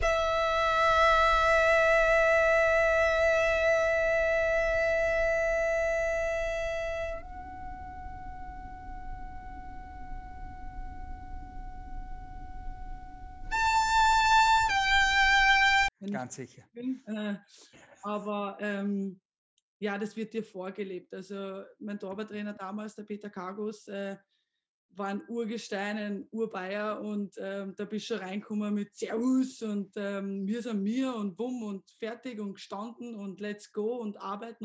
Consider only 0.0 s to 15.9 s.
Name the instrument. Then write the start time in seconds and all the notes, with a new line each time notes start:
violin
0.02 E5
7.22 F#5
13.51 A5
14.69 G5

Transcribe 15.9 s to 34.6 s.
ganz sicher. Bin, äh, aber ähm, ja, das wird dir vorgelebt. Also mein Torwarttrainer damals, der Peter Kargus, äh, war ein Urgestein, ein Urbayer und ähm, da bist du schon reingekommen mit Servus und ähm, wir sind mir und bumm und fertig und gestanden und let's go und arbeiten